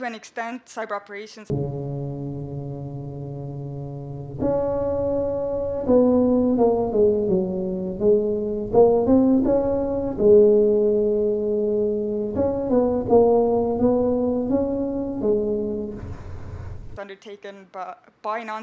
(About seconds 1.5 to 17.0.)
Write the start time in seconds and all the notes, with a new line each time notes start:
1.50 C#3
4.41 C#4
5.86 B3
6.58 A#3
6.92 G#3
7.28 F#3
7.99 G#3
8.73 A#3
9.06 C4
9.44 C#4
10.18 G#3
12.35 C#4
12.69 B3
13.09 A#3
13.79 B3
14.49 C#4
15.21 G#3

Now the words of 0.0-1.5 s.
an extent, cyber operations